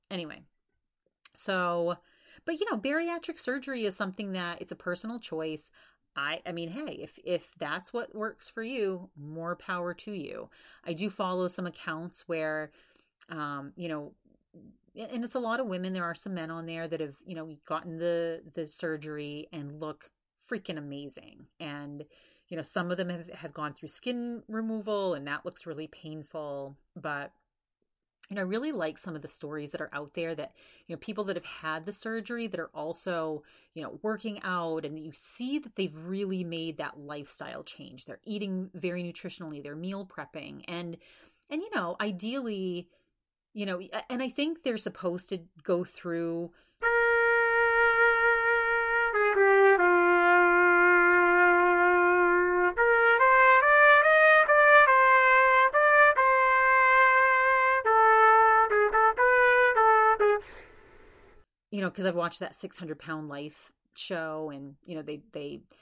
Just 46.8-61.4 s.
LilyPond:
\new Staff \with { instrumentName = "trumpet" } { \time 4/4 \tempo 4 = 141 ais'1~ | ais'4. gis'8 g'4 f'4~ | f'1~ | f'2 ais'4 c''4 |
d''4 dis''4 d''4 c''4~ | c''4 d''4 c''2~ | c''2 a'2 | gis'8 a'8 b'4. a'4 gis'8 | }